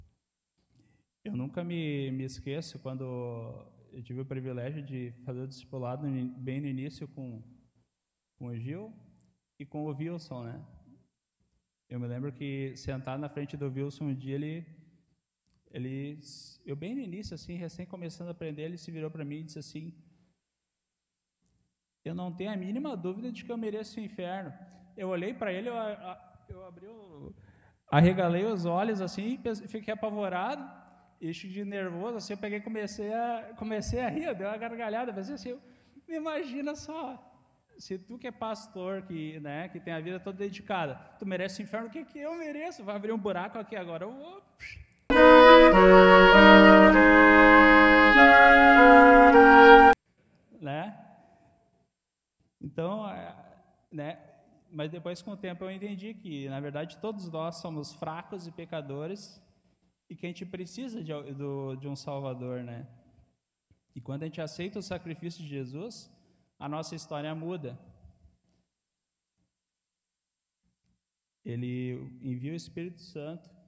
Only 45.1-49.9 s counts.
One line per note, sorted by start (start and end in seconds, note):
45.10 45.71 B3
45.10 45.43 D#4
45.10 45.70 B4
45.10 45.75 D#5
45.44 45.72 E4
45.71 46.31 F#3
45.71 46.32 F#4
45.71 46.92 A#4
45.71 46.32 C#5
46.32 46.92 G3
46.32 48.13 D#4
46.32 46.92 D#5
46.92 48.13 G#3
46.92 49.32 G#4
46.92 48.13 C5
48.13 49.93 C#4
48.13 48.74 C#4
48.13 49.33 F5
48.75 49.31 B3
49.31 49.91 A#3
49.31 49.93 A#4
49.31 49.93 G5